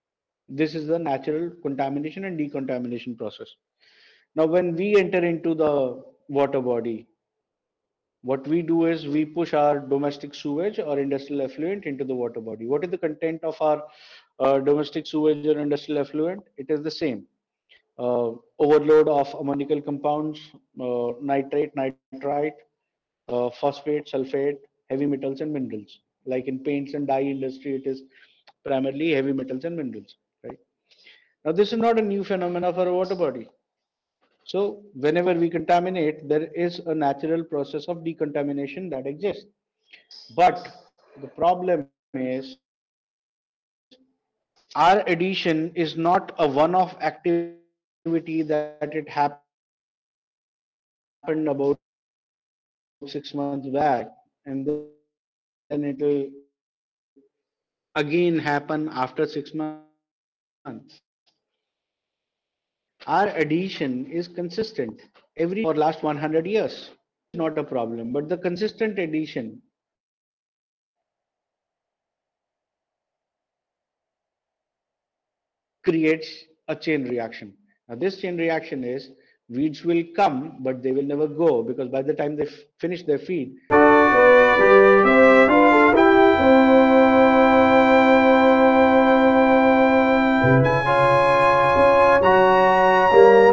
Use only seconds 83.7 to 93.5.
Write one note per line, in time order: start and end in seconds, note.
83.70 84.12 D4
83.70 84.59 F#4
83.70 84.12 A4
83.70 85.04 D5
84.12 84.56 B3
84.12 85.04 B4
84.59 85.03 G3
84.59 85.48 G4
85.03 85.47 C4
85.03 85.50 C5
85.03 85.49 E5
85.47 85.92 D4
85.47 85.93 F4
85.47 85.71 B4
85.47 85.94 F5
85.71 85.93 A4
85.92 86.36 E4
85.92 90.85 E4
85.92 86.38 G4
85.92 90.63 G5
86.38 90.41 C4
86.38 90.39 C5
90.39 90.62 C3
90.39 90.84 B4
90.62 91.74 C#3
90.62 92.20 G#5
90.85 92.19 F4
90.85 93.52 C#5
91.76 92.20 C#4
92.21 93.11 F#3
92.21 93.11 F#4
92.21 93.52 A#5
93.11 93.52 G3
93.11 93.52 A#3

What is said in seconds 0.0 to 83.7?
this is the natural contamination and decontamination process now when we enter into the water body what we do is we push our domestic sewage or industrial effluent into the water body. What is the content of our uh, domestic sewage or industrial effluent? It is the same. Uh, overload of ammonical compounds, uh, nitrate, nitrite, uh, phosphate, sulfate, heavy metals and minerals. Like in paints and dye industry, it is primarily heavy metals and minerals. Right. Now, this is not a new phenomenon for a water body. So whenever we contaminate, there is a natural process of decontamination that exists. But the problem is our addition is not a one-off activity that it happened about six months back and then it will again happen after six months. Our addition is consistent every for last 100 years. Not a problem but the consistent addition creates a chain reaction. Now this chain reaction is weeds will come but they will never go because by the time they finish their feed